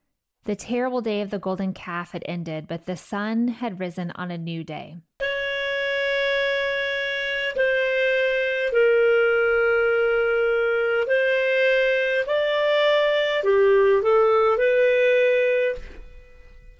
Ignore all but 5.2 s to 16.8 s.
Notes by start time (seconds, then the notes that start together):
5.20 C#5
7.55 C5
8.72 A#4
11.07 C5
12.26 D5
13.43 G4
14.02 A4
14.57 B4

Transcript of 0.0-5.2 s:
The terrible day of the golden calf had ended, but the sun had risen on a new day,